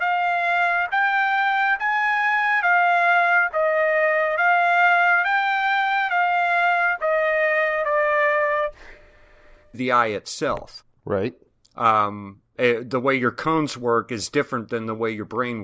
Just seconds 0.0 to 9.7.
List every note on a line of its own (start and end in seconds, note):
0.00 0.87 F5
0.91 1.78 G5
1.79 2.62 G#5
2.62 3.49 F5
3.53 4.37 D#5
4.37 5.24 F5
5.24 6.10 G5
6.10 6.97 F5
7.01 7.85 D#5
7.85 8.72 D5